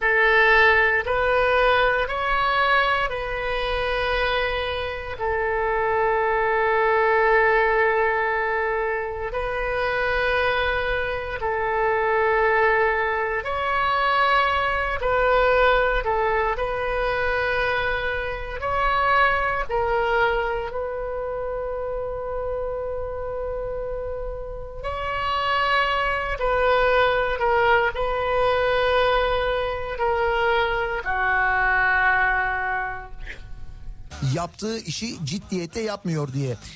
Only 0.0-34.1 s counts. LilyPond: \new Staff \with { instrumentName = "oboe" } { \time 4/4 \tempo 4 = 58 a'4 b'4 cis''4 b'4~ | b'4 a'2.~ | a'4 b'2 a'4~ | a'4 cis''4. b'4 a'8 |
b'2 cis''4 ais'4 | b'1 | cis''4. b'4 ais'8 b'4~ | b'4 ais'4 fis'2 | }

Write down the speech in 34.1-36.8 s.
yaptığı işi ciddiyette yapmıyor diye.